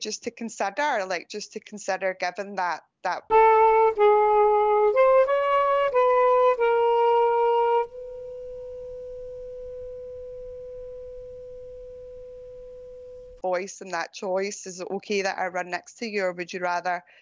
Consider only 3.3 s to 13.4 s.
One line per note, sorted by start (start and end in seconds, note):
3.30 3.93 A4
3.96 4.93 G#4
4.93 5.25 C5
5.25 5.90 C#5
5.91 6.56 B4
6.57 7.85 A#4
7.85 13.40 B4